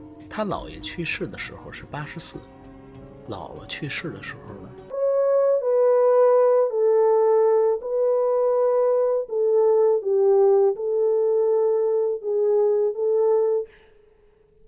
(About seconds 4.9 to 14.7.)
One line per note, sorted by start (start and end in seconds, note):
4.90 5.61 C#5
5.61 6.70 B4
6.70 7.79 A4
7.81 9.27 B4
9.29 10.02 A4
10.02 10.75 G4
10.75 12.21 A4
12.21 12.94 G#4
12.94 13.67 A4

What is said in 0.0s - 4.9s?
他姥爷去世的时候是八十四，姥姥去世的时候呢